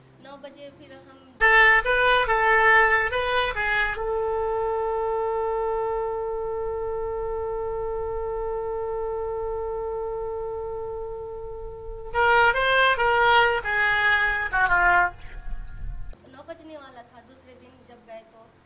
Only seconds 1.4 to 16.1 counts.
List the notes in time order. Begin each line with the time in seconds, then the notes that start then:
1.40 A4
1.84 B4
2.27 A4
3.11 B4
3.55 G#4
3.97 A4
12.13 A#4
12.54 C5
12.97 A#4
13.64 G#4
14.51 F#4
14.68 F4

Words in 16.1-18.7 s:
नौ बजने वाला था दूसरे दिन जब गए तो।